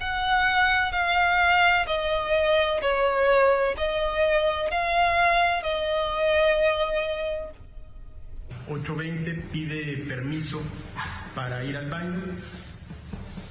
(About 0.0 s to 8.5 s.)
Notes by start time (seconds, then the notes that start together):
0.00 F#5
0.92 F5
1.87 D#5
2.81 C#5
3.77 D#5
4.70 F5
5.62 D#5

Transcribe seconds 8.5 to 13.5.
8.20 pide permiso para ir al baño.